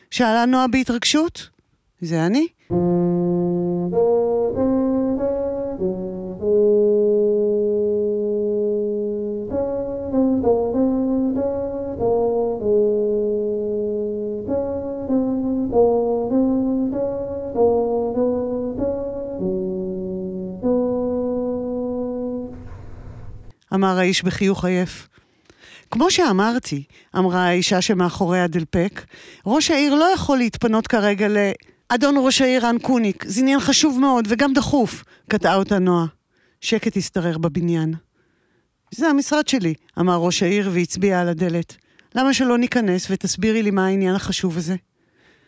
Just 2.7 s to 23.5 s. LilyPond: \new Staff \with { instrumentName = "tuba" } { \time 4/4 \tempo 4 = 97 f2 ais4 c'4 | cis'4 fis4 gis2~ | gis2. cis'4 | c'8 ais8 c'4 cis'4 ais4 |
gis2. cis'4 | c'4 ais4 c'4 cis'4 | ais4 b4 cis'4 fis4~ | fis4 b2. | }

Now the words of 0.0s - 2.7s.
שאלה נועה בהתרגשות. זה אני,